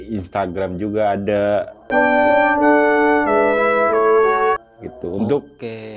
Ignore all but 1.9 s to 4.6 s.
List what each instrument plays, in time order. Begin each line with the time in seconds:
1.90 tuba B3, trombone D4, horn D5, trumpet G5
2.25 tuba C#4
2.57 tuba D4, horn A4, trumpet F#5
3.24 tuba G#3, horn B4, trumpet E5
3.56 trombone E4
3.88 tuba A3, horn A4, trumpet C#5
4.24 trombone F#4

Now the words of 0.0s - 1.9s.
Instagram juga ada